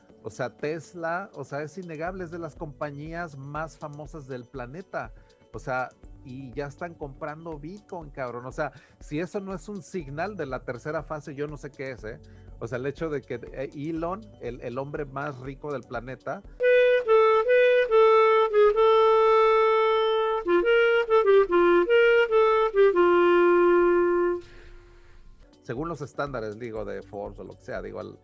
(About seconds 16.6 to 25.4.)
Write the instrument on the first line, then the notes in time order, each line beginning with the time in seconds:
clarinet
16.60 B4
17.05 A4
17.45 B4
17.88 A4
18.51 G#4
18.74 A4
20.45 F4
20.62 A#4
21.08 A4
21.24 G4
21.48 F4
21.85 A#4
22.29 A4
22.73 G4
22.92 F4